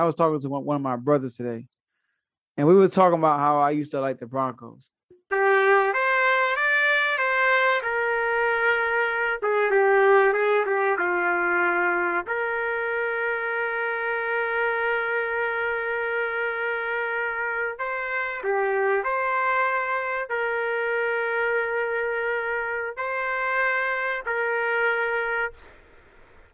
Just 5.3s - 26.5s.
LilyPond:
\new Staff \with { instrumentName = "trumpet" } { \time 4/4 \tempo 4 = 95 g'4 c''4 d''4 c''4 | ais'2~ ais'8 gis'8 g'4 | gis'8 g'8 f'2 ais'4~ | ais'1~ |
ais'2.~ ais'8. c''16~ | c''8. g'4 c''2 ais'16~ | ais'1 | c''2 ais'2 | }